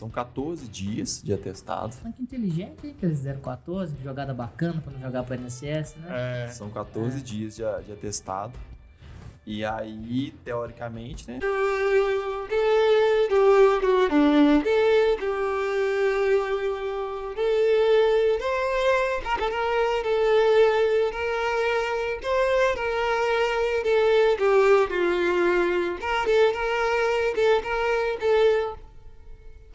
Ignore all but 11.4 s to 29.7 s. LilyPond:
\new Staff \with { instrumentName = "violin" } { \time 4/4 \tempo 4 = 111 g'2 a'4. g'8~ | g'8 fis'8 d'4 a'4 g'4~ | g'2. a'4~ | a'4 c''4. ais'16 a'16 ais'4 |
a'2 ais'2 | c''4 ais'2 a'4 | g'4 f'2 ais'8 a'8 | ais'4. a'8 ais'4 a'4 | }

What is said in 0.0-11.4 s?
São 14 dias de atestado. Mas que inteligente hein, que eles fizeram 14, jogada bacana pra não jogar pro NSS, né? É, São 14 dias de, de atestado. E aí, teoricamente, né?